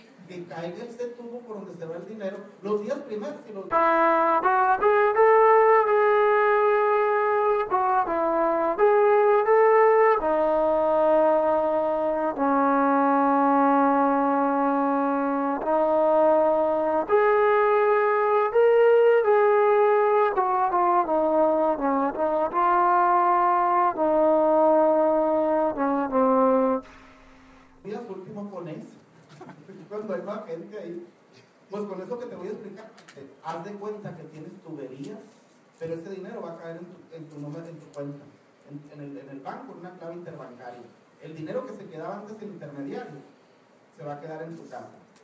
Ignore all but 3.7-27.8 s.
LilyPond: \new Staff \with { instrumentName = "trombone" } { \time 4/4 \tempo 4 = 83 e'4 fis'8 gis'8 a'4 gis'4~ | gis'4. fis'8 e'4 gis'4 | a'4 dis'2. | cis'1~ |
cis'8 dis'2 gis'4.~ | gis'8 ais'4 gis'4. fis'8 f'8 | dis'4 cis'8 dis'8 f'2 | dis'2~ dis'8 cis'8 c'4 | }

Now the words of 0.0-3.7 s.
que caiga ese tubo por donde se va el dinero, los días primeros y los